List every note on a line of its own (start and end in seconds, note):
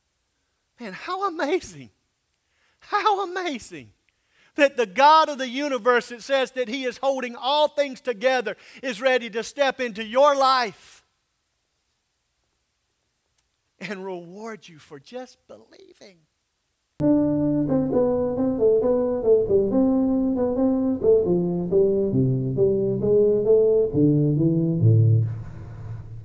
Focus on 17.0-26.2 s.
17.00 17.67 D4
17.68 17.91 C4
17.92 18.36 B3
18.36 18.59 C4
18.59 18.81 A3
18.81 19.23 B3
19.23 19.45 A3
19.48 19.70 G3
19.70 20.36 C4
20.36 20.55 B3
20.55 21.00 C4
21.02 21.24 A3
21.25 21.69 F3
21.70 22.12 G3
22.12 22.56 C3
22.56 23.00 G3
23.01 23.45 G#3
23.45 23.89 A3
23.93 24.36 D3
24.36 24.80 E3
24.80 25.24 A2